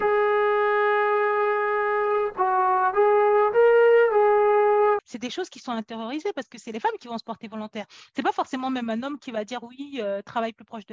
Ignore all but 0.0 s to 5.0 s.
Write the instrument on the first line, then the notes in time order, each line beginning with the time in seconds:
trombone
0.00 G#4
2.37 F#4
2.93 G#4
3.52 A#4
4.11 G#4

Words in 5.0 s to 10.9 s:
des choses qui sont intériorisées parce que c'est les femmes qui vont se porter volontaires. C'est pas forcément même un homme qui va dire oui, euh, travaille plus proche de